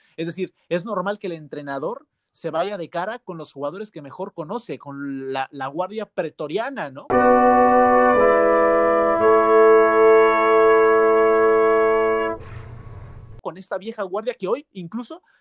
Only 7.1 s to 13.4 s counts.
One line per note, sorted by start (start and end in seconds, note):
7.10 8.14 B3
7.10 8.15 F#4
7.10 9.20 B4
7.10 9.20 D5
8.14 9.19 G#3
8.14 12.39 E4
9.19 12.35 A3
9.19 12.36 A4
9.19 12.36 C#5